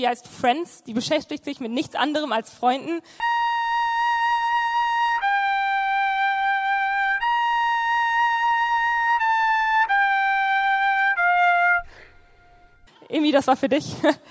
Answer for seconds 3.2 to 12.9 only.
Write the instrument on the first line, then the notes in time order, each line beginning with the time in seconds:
trumpet
3.20 A#5
5.21 G5
7.20 A#5
9.19 A5
9.88 G5
11.16 F5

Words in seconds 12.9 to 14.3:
Emi, das war für dich.